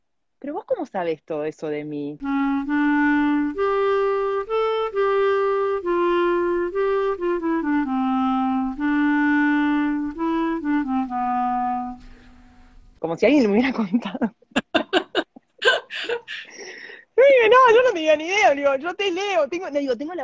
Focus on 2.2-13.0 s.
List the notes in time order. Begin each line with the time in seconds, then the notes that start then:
2.20 C#4
2.65 D4
3.55 G4
4.46 A4
4.92 G4
5.82 F4
6.71 G4
7.18 F4
7.39 E4
7.62 D4
7.84 C4
8.76 D4
10.15 E4
10.60 D4
10.83 C4
11.06 B3